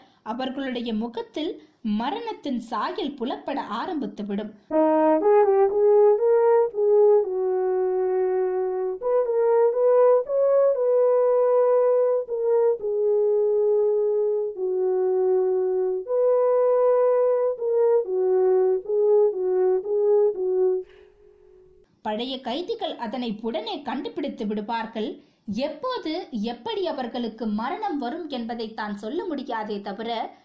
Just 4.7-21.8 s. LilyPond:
\new Staff \with { instrumentName = "horn" } { \time 4/4 \tempo 4 = 119 dis'4 gis'8 g'8 gis'4 ais'4 | gis'4 fis'2.~ | fis'8 b'8 ais'4 b'4 cis''4 | b'2. ais'4 |
gis'2.~ gis'8 fis'8~ | fis'2~ fis'8 b'4.~ | b'4. ais'4 fis'4. | gis'4 fis'4 gis'4 fis'4 | }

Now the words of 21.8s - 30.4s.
பழைய கைதிகள் அதனை உடனே கண்டுபிடித்து விடுவார்கள். எப்போது எப்படி அவர்களுக்கு மரணம் வரும் என்பதை தான் சொல்ல முடியாதே தவிர